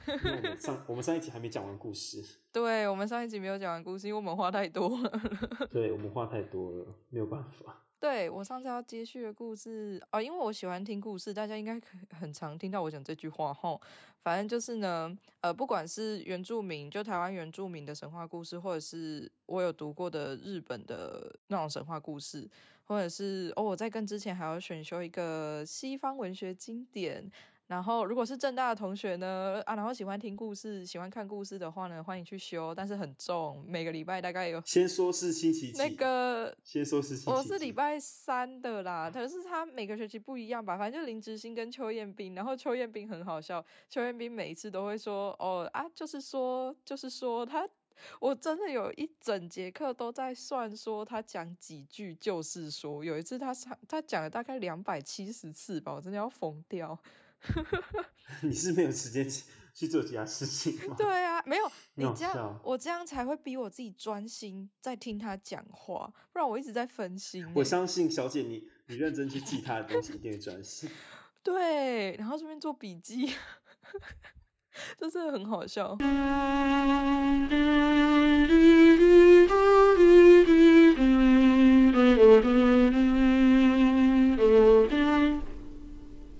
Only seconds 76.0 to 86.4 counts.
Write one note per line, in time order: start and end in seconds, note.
76.00 77.48 C#4
77.50 78.48 D4
78.49 78.98 E4
78.98 79.47 F4
79.49 79.95 G4
79.95 80.45 F4
80.46 80.95 E4
80.96 81.93 C4
81.93 82.17 B3
82.17 82.41 A3
82.43 82.92 B3
82.92 84.38 C4
84.38 84.87 A3
84.90 85.39 D4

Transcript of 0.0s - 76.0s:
因为我们上我们上一集还没讲完故事。对，我们上一集没有讲完故事，因为我们话太多了。对，我们话太多了，没有办法。对，我上次要接续的故事哦，因为我喜欢听故事，大家应该很常听到我讲这句话吼。反正就是呢，呃，不管是原住民，就台湾原住民的神话故事，或者是我有读过的日本的那种神话故事，或者是哦，我在跟之前还要选修一个西方文学经典。然后，如果是正大的同学呢，啊，然后喜欢听故事、喜欢看故事的话呢，欢迎去修，但是很重，每个礼拜大概有。先说是星期几？那个先说是星期几？我是礼拜三的啦，可是他每个学期不一样吧？反正就林直欣跟邱彦斌，然后邱彦斌很好笑，邱彦斌每一次都会说：“哦啊，就是说，就是说他，我真的有一整节课都在算说他讲几句，就是说有一次他上他讲了大概两百七十次吧，我真的要疯掉。”你是没有时间去做其他事情吗？对啊，没有你这样，我这样才会逼我自己专心在听他讲话，不然我一直在分心。我相信小姐你，你你认真去记他的东西，一定会专心。对，然后顺便做笔记，这真的很好笑。